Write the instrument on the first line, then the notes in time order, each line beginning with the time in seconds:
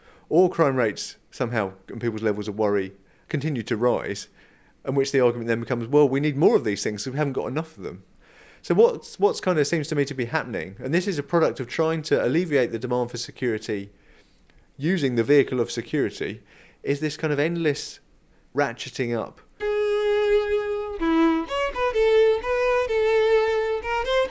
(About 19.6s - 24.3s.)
violin
19.60 G#4
20.99 E4
21.48 C#5
21.74 B4
21.93 A4
22.42 B4
22.87 A4
23.82 A#4
24.04 C5